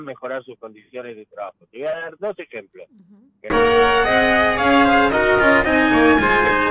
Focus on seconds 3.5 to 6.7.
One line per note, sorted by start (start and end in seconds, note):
3.50 4.05 A#3
3.50 4.04 A#4
3.50 4.04 C#5
3.50 4.57 F#5
4.04 4.58 C4
4.04 5.11 G#4
4.04 4.56 D#5
4.56 5.11 C#4
4.56 4.83 C#5
4.56 5.10 F5
4.83 5.10 C5
5.10 5.38 D#4
5.10 5.39 F#4
5.10 5.63 A#4
5.10 5.64 D#5
5.38 5.64 C#4
5.38 5.64 F4
5.63 5.90 C4
5.63 6.18 D#4
5.63 5.90 D#5
5.63 6.71 G#5
5.91 6.18 A#3
5.91 6.18 C#5
6.18 6.71 G#3
6.18 6.45 F4
6.18 6.71 C5
6.48 6.71 D#4